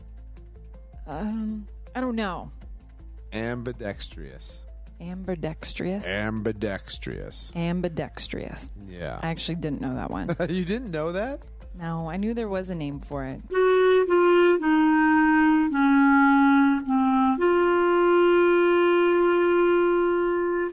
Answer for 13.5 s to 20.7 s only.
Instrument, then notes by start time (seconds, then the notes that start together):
clarinet
13.50 F#4
14.06 F4
14.59 D#4
15.69 C#4
16.85 C4
17.37 F4